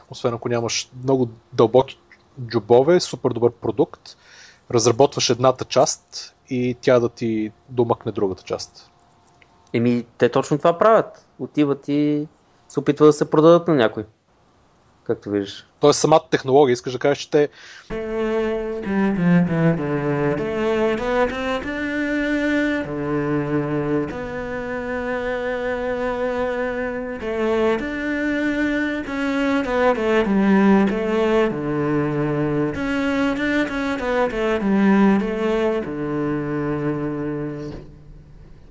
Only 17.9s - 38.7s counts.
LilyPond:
\new Staff \with { instrumentName = "cello" } { \time 4/4 \tempo 4 = 97 a4. g8 f8 e8 d4 | a4 b8 c'8 d'2 | d2 b2~ | b2. a4 |
d'2 cis'4 b8 a8 | g4 a4 d2 | cis'4 d'8 cis'8 b8 a8 g4 | a4 d2. | }